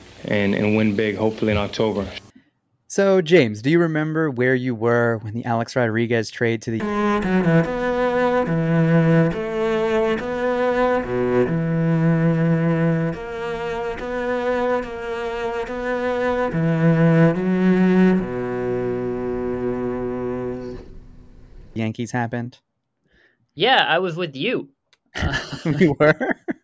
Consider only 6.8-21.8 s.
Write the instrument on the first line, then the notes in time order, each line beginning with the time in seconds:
cello
6.80 G#3
7.23 F#3
7.44 E3
7.64 B3
8.46 E3
9.33 A3
10.19 B3
11.04 B2
11.47 E3
13.13 A#3
13.99 B3
14.83 A#3
15.67 B3
16.52 E3
17.35 F#3
18.20 B2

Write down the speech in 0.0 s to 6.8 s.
and, and win big, hopefully in October. So, James, do you remember where you were when the Alex Rodriguez trade to the